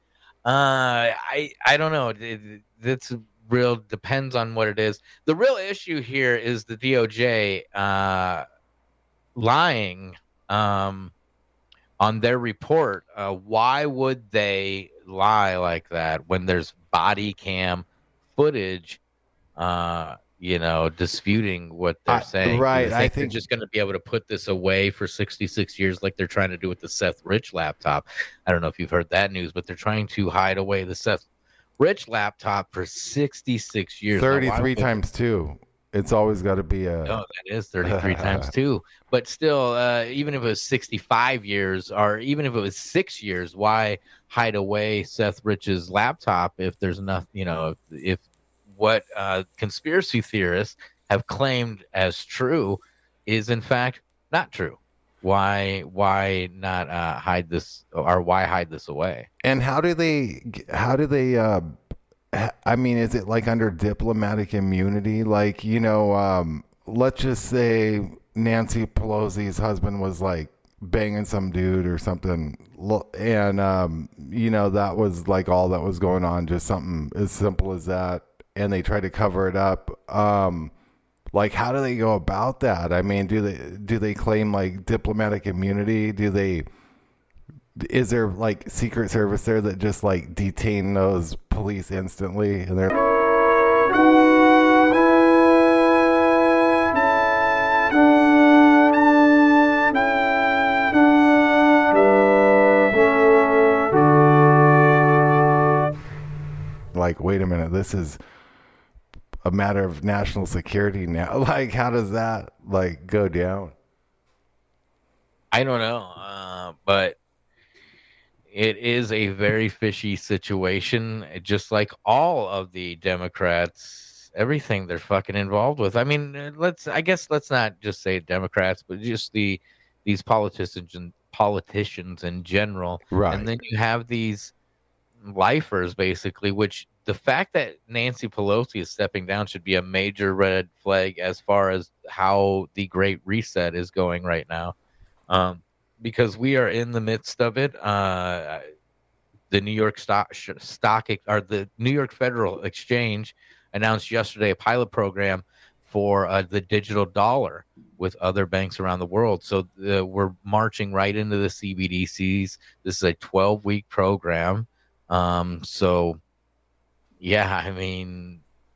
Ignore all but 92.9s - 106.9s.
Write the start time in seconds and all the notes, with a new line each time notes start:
92.90 C#4 E4 A#4 C#5
93.89 D#4 F#4 F#5
93.95 B4
94.92 E4 G#5
96.92 C#4 A4 A5
97.90 D4 F#5
98.92 A5
99.91 C#4 E4 G5
100.91 D4 F#5
101.91 G3 B4 E5
102.92 A3 C#4 A4
103.91 D3 F#4 D5